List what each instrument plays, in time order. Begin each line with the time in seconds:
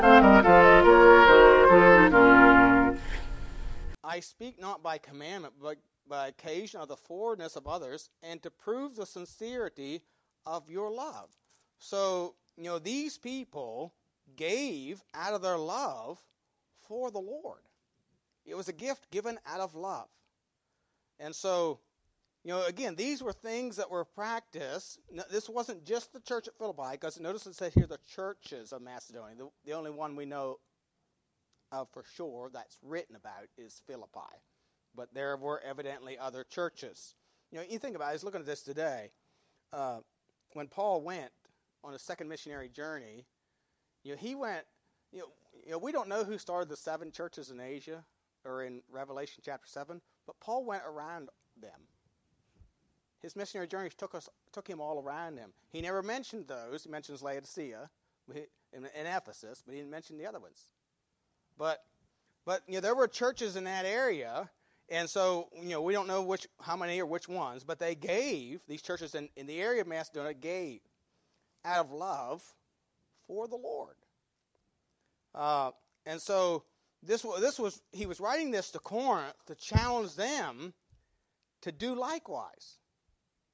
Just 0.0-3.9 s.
0.00 bassoon A3, clarinet C4, oboe C5, flute F5
0.21 bassoon G3, oboe A#4, flute D#5
0.42 bassoon F3, clarinet F4, oboe A4, flute F5
0.62 flute D#5
0.83 bassoon A#3, oboe A#4, flute C#5
1.26 bassoon D#3, clarinet F#4, flute C5
1.68 bassoon F3, clarinet F4, oboe A4
1.92 clarinet D#4
2.10 bassoon A#2, clarinet C#4, oboe F4, flute A#4